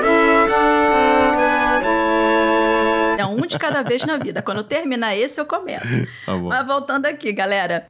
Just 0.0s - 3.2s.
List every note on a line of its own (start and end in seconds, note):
0.00 0.47 C#4
0.00 0.47 E4
0.00 1.35 A4
0.00 0.47 E5
0.47 1.82 D4
0.47 0.91 D4
0.47 1.37 F#5
0.91 1.34 C4
1.34 1.79 B3
1.34 1.80 B4
1.34 1.83 G#5
1.80 3.18 A3
1.80 3.17 E4
1.80 3.15 C#5
1.80 3.18 A5